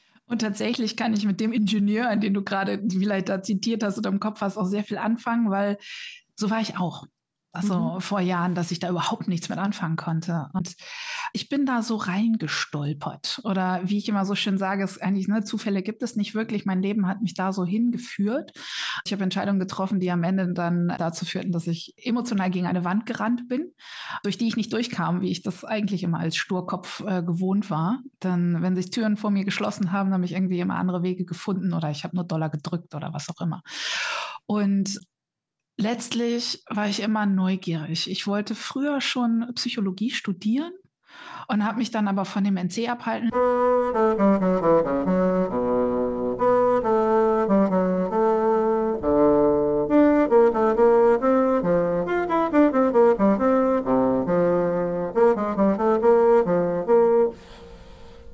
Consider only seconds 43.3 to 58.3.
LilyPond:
\new Staff \with { instrumentName = "bassoon" } { \time 4/4 \tempo 4 = 137 b4. a8 g8 fis8 e8 cis8 | fis4 b,2 b4 | a4. g8 fis4 a4~ | a4 d2 d'4 |
ais8 a8 ais4 c'4 f4 | f'8 e'8 d'8 c'8 ais8 g8 c'4 | c4 f2 ais8 gis8 | g8 a8 ais4 f4 ais4 | }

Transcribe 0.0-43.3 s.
Und tatsächlich kann ich mit dem Ingenieur, an den du gerade vielleicht da zitiert hast oder im Kopf hast, auch sehr viel anfangen, weil so war ich auch. Also mhm. vor Jahren, dass ich da überhaupt nichts mit anfangen konnte. Und ich bin da so reingestolpert. Oder wie ich immer so schön sage, ist eigentlich, ne, Zufälle gibt es nicht wirklich. Mein Leben hat mich da so hingeführt. Ich habe Entscheidungen getroffen, die am Ende dann dazu führten, dass ich emotional gegen eine Wand gerannt bin, durch die ich nicht durchkam, wie ich das eigentlich immer als Sturkopf äh, gewohnt war. Dann, wenn sich Türen vor mir geschlossen haben, habe ich irgendwie immer andere Wege gefunden oder ich habe nur Dollar gedrückt oder was auch immer. Und letztlich war ich immer neugierig. Ich wollte früher schon Psychologie studieren und habe mich dann aber von dem NC abhalten